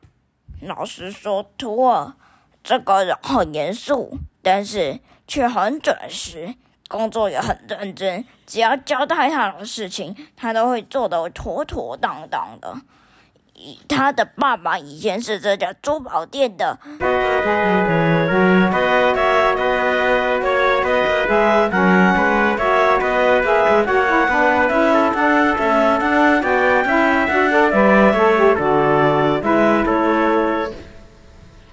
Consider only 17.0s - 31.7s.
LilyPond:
<<
  \new Staff \with { instrumentName = "clarinet" } { \time 4/4 \tempo 4 = 140 dis''2 cis''2 | dis''4 e''4 dis''2 | cis''4 dis''4 e''4 fis''4~ | fis''4 e''4 dis''4 e''4 |
fis''2 e''4 fis''4 | e''4 fis''4 g''2 | fis''4 e''2 d''4~ | d''4 e''4 cis''2 | }
  \new Staff \with { instrumentName = "trumpet" } { \time 4/4 b'2. ais'4 | b'4 cis''4 b'2 | cis''4 b'2 ais'4 | b'4 cis''4 b'2 |
cis''4 b'4. a'4.~ | a'2 d''4 e''4~ | e''8 d''4. cis''4 a'4~ | a'4 b'4 a'2 | }
  \new Staff \with { instrumentName = "saxophone" } { \time 4/4 fis'4 gis'2 fis'4~ | fis'1~ | fis'2 gis'4 cis'4~ | cis'4 fis'2 gis'4 |
fis'8 e'8 d'4 e'4 d'4 | a4 d'4 fis'4 e'4 | fis'8 a'8 b'4 a'8 g'8 fis'4~ | fis'4 e'2. | }
  \new Staff \with { instrumentName = "cello" } { \time 4/4 b8 ais8 gis8 fis8 e4 fis4 | b4 ais4 b2 | ais4 b8 ais8 gis4 fis4 | gis4 ais4 b4 ais8 gis8 |
ais4 b4 cis'4 d'4 | cis'4 d'4 b4 cis'4 | d'4 g4 a4 d4~ | d4 gis4 a2 | }
>>